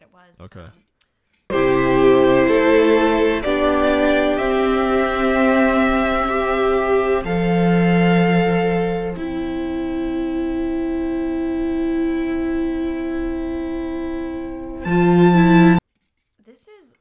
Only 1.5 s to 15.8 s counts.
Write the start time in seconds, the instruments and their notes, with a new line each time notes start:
1.50 cello C3, viola E4, violin G4 C5
2.48 cello A3, violin A4
3.42 cello B3, viola D4, violin G4 D5
4.37 cello C4, viola C4, violin E5
6.28 viola G4, violin C5
7.24 cello F3, viola A4, violin F5
9.14 cello C4, viola E4, violin G5
14.84 cello F3, viola F4, violin A5
15.34 viola E4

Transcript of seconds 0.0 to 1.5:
it was. Okay. Um,